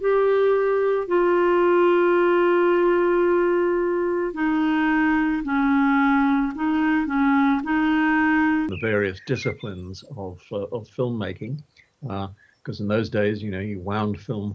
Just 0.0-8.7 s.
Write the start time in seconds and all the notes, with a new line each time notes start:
0.00 G4
1.07 F4
4.33 D#4
5.43 C#4
6.55 D#4
7.06 C#4
7.63 D#4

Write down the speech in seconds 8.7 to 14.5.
the various disciplines of uh, of filmmaking. Because uh, in those days, you know, you wound film